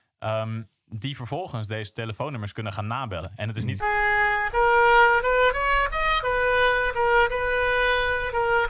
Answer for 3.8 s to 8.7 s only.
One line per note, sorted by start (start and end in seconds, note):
3.80 4.50 G#4
4.53 5.22 A#4
5.22 5.53 B4
5.53 5.88 C#5
5.91 6.23 D#5
6.23 6.93 B4
6.94 7.29 A#4
7.29 8.33 B4
8.33 8.67 A#4